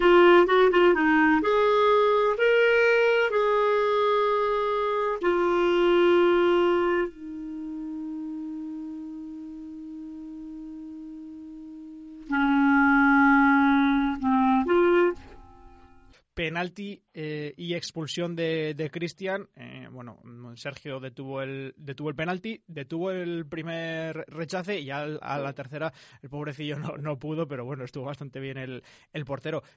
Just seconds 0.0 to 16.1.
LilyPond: \new Staff \with { instrumentName = "clarinet" } { \time 4/4 \tempo 4 = 127 f'4 fis'8 f'8 dis'4 gis'4~ | gis'4 ais'2 gis'4~ | gis'2. f'4~ | f'2. dis'4~ |
dis'1~ | dis'1~ | dis'2 cis'2~ | cis'2 c'4 f'4 | }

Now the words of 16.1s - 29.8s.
Penalti eh, y expulsión de, de Cristian. Eh, bueno, Sergio detuvo el, detuvo el penalti, detuvo el primer rechace y ya a la tercera el pobrecillo no, no pudo, pero bueno, estuvo bastante bien el, el portero.